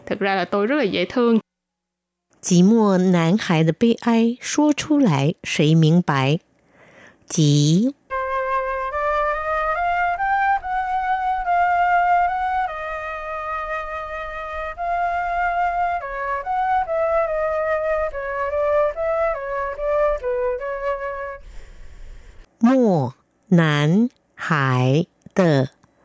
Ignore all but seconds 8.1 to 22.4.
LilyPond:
\new Staff \with { instrumentName = "flute" } { \time 4/4 \tempo 4 = 144 c''2 d''4 dis''4 | f''4 g''4 fis''2 | f''2 fis''4 dis''4~ | dis''1 |
f''2. cis''4 | fis''4 e''4 dis''2 | cis''4 d''4 e''4 cis''4 | d''4 b'4 cis''2 | }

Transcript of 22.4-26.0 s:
寞男孩的